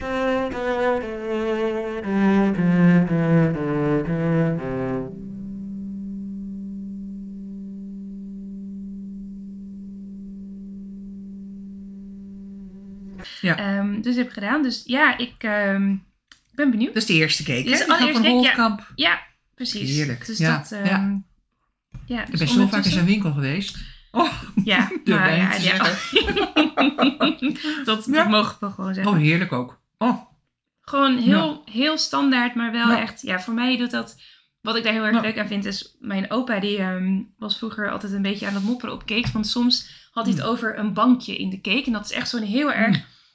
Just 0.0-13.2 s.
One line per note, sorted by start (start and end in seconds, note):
0.00 0.51 C4
0.52 1.01 B3
1.01 2.02 A3
2.02 2.53 G3
2.57 3.07 F3
3.07 3.54 E3
3.54 4.04 D3
4.07 4.58 E3
4.58 5.08 C3
5.08 13.21 G3